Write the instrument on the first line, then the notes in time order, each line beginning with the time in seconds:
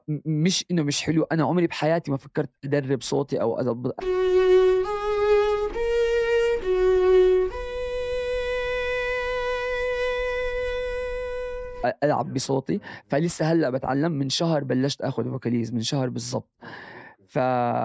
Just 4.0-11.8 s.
viola
4.01 F#4
4.83 G#4
5.74 A#4
6.62 F#4
7.50 B4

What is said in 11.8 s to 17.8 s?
ألعب بصوتي. فلسه هلأ بتعلم. من شهر بلشت آخذ vocalise من شهر بالضبط. ف